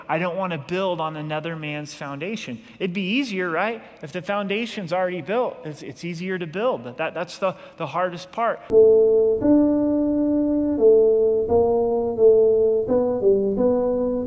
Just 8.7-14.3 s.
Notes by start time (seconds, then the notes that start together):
8.70 A3
9.41 D4
10.78 A3
11.48 A#3
12.17 A3
12.87 B3
13.21 G3
13.56 B3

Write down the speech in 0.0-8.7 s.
I don't want to build on another man's foundation. It'd be easier, right? If the foundation's already built, it's, it's easier to build. That, that's the, the hardest part.